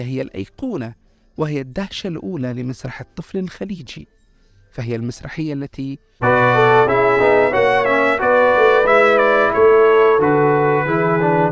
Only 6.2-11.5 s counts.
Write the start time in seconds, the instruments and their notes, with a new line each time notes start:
6.21 tuba B2, trombone F#4, horn B4, trumpet D5
6.54 horn A4
6.86 tuba C#4, trombone E4, horn G#4, trumpet E5
7.19 tuba B3, trombone D#4
7.50 tuba A#3, trombone F#4, horn C#5, trumpet F#5
7.85 trombone C#4, trumpet E5
8.18 tuba B3, trombone F#4, horn B4, trumpet D5
8.56 tuba A3
8.84 tuba G#3, trombone E4, trumpet E5
9.17 trumpet D5
9.53 tuba A3, horn A4, trumpet C#5
10.18 tuba D3, trombone F#4, trumpet B4
10.85 tuba E3, trombone E4, horn G#4
11.21 trombone D4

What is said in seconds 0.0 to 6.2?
هي الأيقونة وهي الدهشة الأولى لمسرح الطفل الخليجي. فهي المسرحية التي